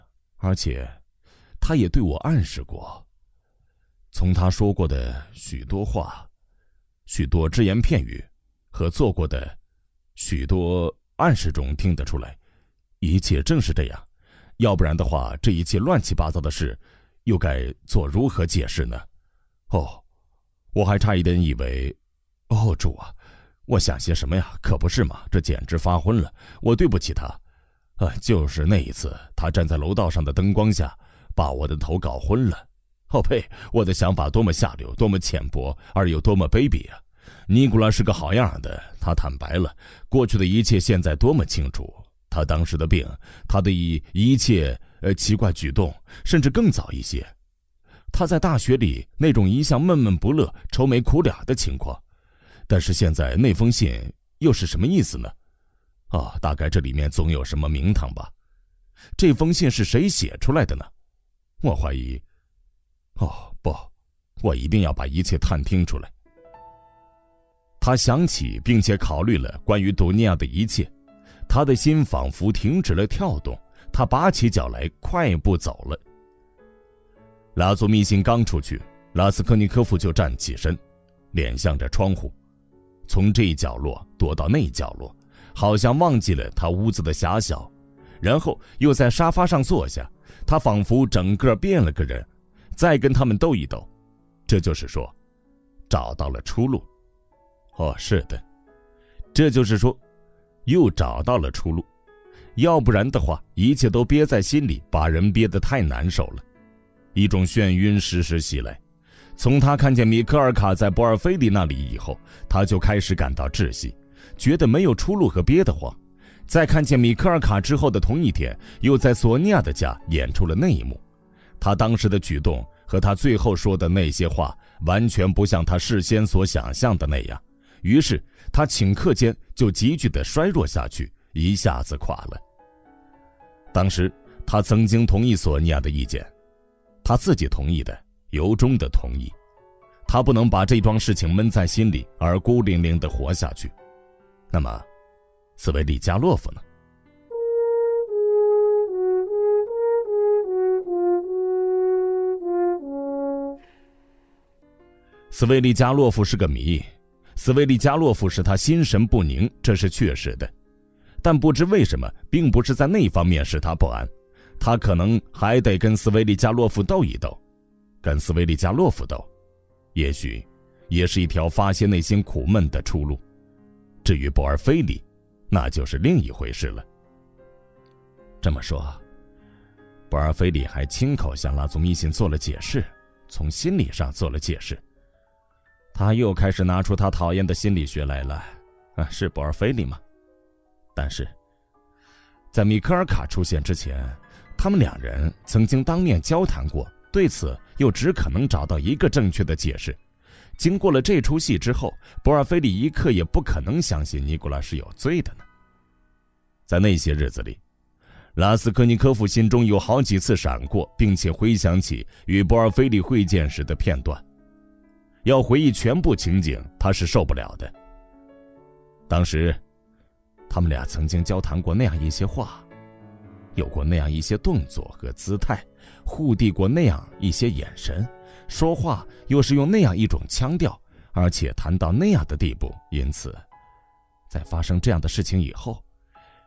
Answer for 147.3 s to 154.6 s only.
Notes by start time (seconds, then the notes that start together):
147.30 A#4
148.08 G#4
148.86 F#4
149.26 G#4
149.66 A#4
150.04 G#4
150.43 F#4
150.85 F4
151.22 F#4
152.40 F4
152.79 C#4